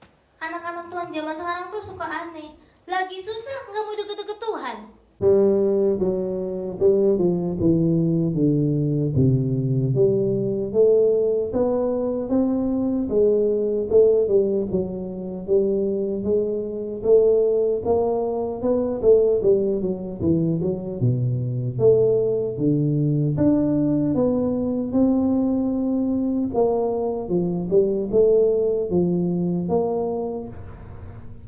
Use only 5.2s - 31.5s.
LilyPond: \new Staff \with { instrumentName = "tuba" } { \time 4/4 \tempo 4 = 76 g4 fis4 g8 f8 e4 | d4 c4 g4 a4 | b4 c'4 gis4 a8 g8 | fis4 g4 gis4 a4 |
ais4 b8 a8 g8 fis8 e8 fis8 | b,4 a4 d4 d'4 | b4 c'2 ais4 | f8 g8 a4 f4 ais4 | }